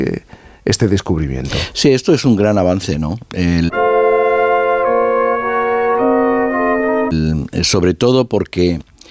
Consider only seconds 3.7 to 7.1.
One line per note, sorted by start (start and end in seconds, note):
3.70 4.84 A3
3.70 5.40 F4
3.70 5.39 C5
3.70 4.84 F5
4.84 5.97 A#3
4.84 5.97 C#5
5.39 6.50 F#4
5.39 6.52 A#4
5.98 7.11 C4
5.98 7.11 D#5
6.50 6.78 F4
6.50 7.11 A4
6.86 7.11 D#4